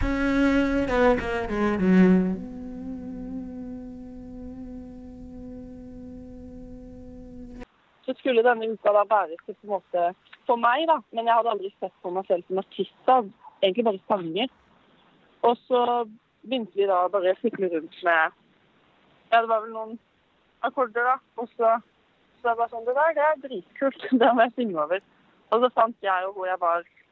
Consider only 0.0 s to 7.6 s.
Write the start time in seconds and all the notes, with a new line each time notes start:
0.01 C#4
0.88 B3
1.19 A#3
1.48 G#3
1.78 F#3
2.34 B3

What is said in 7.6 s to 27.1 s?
så skulle denne uka da være til på en måte for meg, da. Men jeg hadde aldri sett på meg selv som artist Da. egentlig bare sanger. Og så begynte vi da bare å fikle rundt med Ja, det var vel noen akkorder, da. Og så så jeg bare sånn, det der det er dritkult, det må jeg synge over. Og så fant jeg jo hvor jeg var